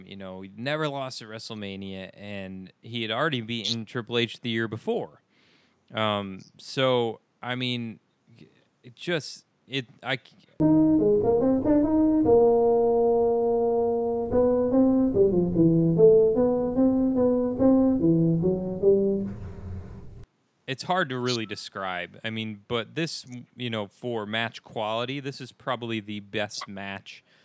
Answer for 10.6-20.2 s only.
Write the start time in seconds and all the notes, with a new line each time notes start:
10.60 D#4
10.98 G#3
11.23 A#3
11.40 C4
11.64 D4
11.83 D#4
12.25 A#3
14.31 B3
14.71 C4
15.14 G3
15.31 F3
15.55 E3
15.96 A3
16.35 B3
16.75 C4
17.15 B3
17.59 C4
17.99 E3
18.42 F#3
18.81 G3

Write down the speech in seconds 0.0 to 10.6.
You know, he'd never lost at WrestleMania, and he had already beaten Triple H the year before. Um, so I mean, it just it I